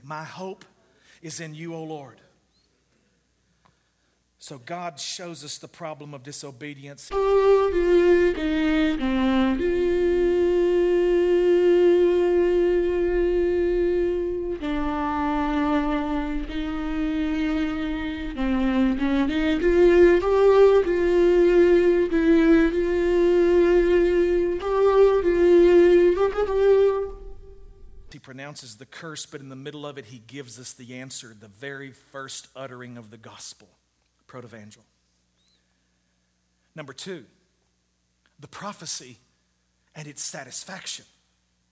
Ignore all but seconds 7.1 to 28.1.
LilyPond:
\new Staff \with { instrumentName = "viola" } { \time 4/4 \tempo 4 = 96 g'4 f'4 dis'4 c'4 | f'1~ | f'1 | d'2. dis'4~ |
dis'2 c'4 cis'8 dis'8 | f'4 g'4 f'2 | e'4 f'2. | g'4 f'4. g'16 gis'16 g'4 | }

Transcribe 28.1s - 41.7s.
He pronounces the curse, but in the middle of it, He gives us the answer, the very first uttering of the gospel, protevangel. Number two, the prophecy and its satisfaction.